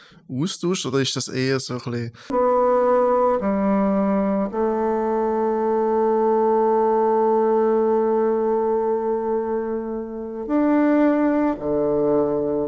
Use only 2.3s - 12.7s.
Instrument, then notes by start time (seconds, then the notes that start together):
bassoon
2.30 B3
3.40 G3
4.51 A3
10.46 D4
11.59 D3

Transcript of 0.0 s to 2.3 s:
austauscht? Oder ist das eher so ein bisschen,